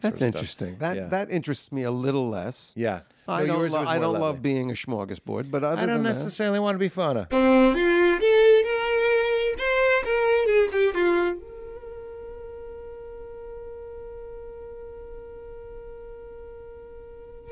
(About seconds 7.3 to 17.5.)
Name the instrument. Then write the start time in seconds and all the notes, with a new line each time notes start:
violin
7.31 C4
7.74 F4
8.20 A4
8.63 A#4
9.58 C5
10.04 A#4
10.46 G#4
10.72 G4
10.94 F4
11.40 A#4